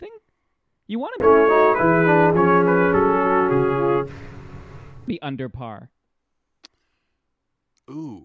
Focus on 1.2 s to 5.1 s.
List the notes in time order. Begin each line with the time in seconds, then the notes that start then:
1.20 A3 C#4 E4 C#5
1.48 D#4 F#4
1.74 E3 E4 G#4 B4
2.05 D4
2.33 F3 C#4 C#5
2.66 B4
2.93 F#3 A4
3.22 F#4
3.49 C#3 G#4
3.76 F4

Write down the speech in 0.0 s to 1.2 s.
thing? You want to